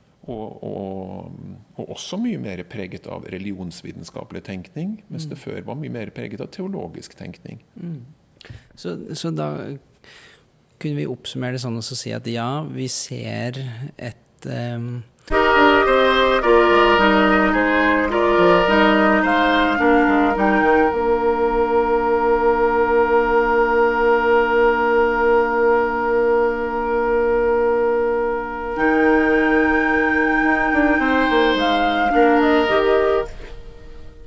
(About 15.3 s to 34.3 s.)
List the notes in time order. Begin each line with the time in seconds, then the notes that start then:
15.30 D#4 G4 A#4 D#5
15.55 D4
15.86 C4 C5
16.42 A#3 F4 A#4 D5
16.69 G#3
16.97 G3 D#4 D#5
17.51 G#3 G#4 C5
18.09 F4 A#4 D5
18.37 F3
18.66 G3 D#4 D#5
19.22 G#3 C5 F5
19.76 A#3 D4 A#4
20.08 G#3
20.35 G3 D#4 G5
20.62 D#3
20.89 A#3 D4 F5
28.76 D#3 D#4 G5
30.42 D#4
30.73 D4
30.99 C4 C5
31.30 A#3
31.55 G#3 F5
32.09 A#3 D4 A#4
32.40 D#5
32.68 D#3 G4